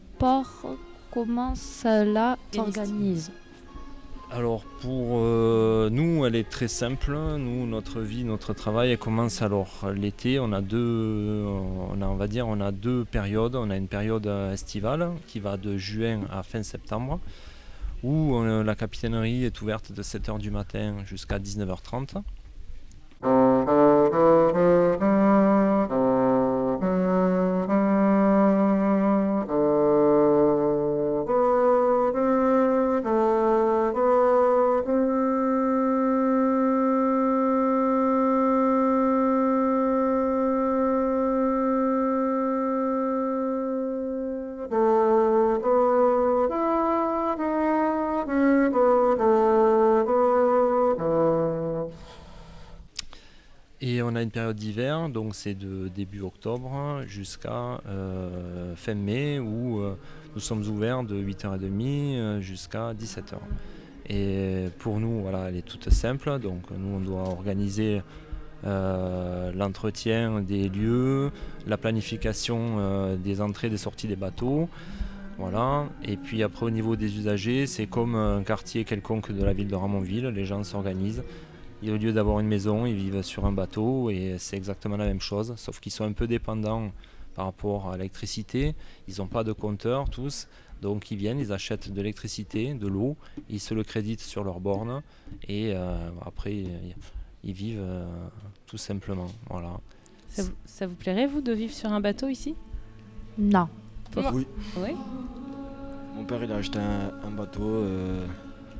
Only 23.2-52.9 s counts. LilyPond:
\new Staff \with { instrumentName = "bassoon" } { \time 4/4 \tempo 4 = 67 c8 d8 e8 f8 g4 c4 | fis4 g2 d4~ | d4 b4 c'4 a4 | b4 c'2.~ |
c'1~ | c'1 | a4 b4 e'4 dis'4 | cis'8 b8 a4 b4 e4 | }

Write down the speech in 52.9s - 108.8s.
Et on a une période d'hiver, donc c'est de début octobre jusqu'à euh, fin mai, où euh, nous sommes ouverts de 8h30 jusqu'à 17h. Et pour nous, voilà, elle est toute simple. Donc nous, on doit organiser euh, l'entretien des lieux, la planification euh, des entrées et des sorties des bateaux. Voilà. Et puis après, au niveau des usagers, c'est comme un quartier quelconque de la ville de Ramonville. Les gens s'organisent. Et au lieu d'avoir une maison, ils vivent sur un bateau et c'est exactement la même chose, sauf qu'ils sont un peu dépendants par rapport à l'électricité. Ils n'ont pas de compteur tous. Donc ils viennent, ils achètent de l'électricité, de l'eau, ils se le créditent sur leur borne et euh, après ils vivent euh, tout simplement. Voilà. Ça vous, plairait vous de vivre sur un bateau ici? Non. Oui. Oui. Mon père il a acheté un, bateau euh,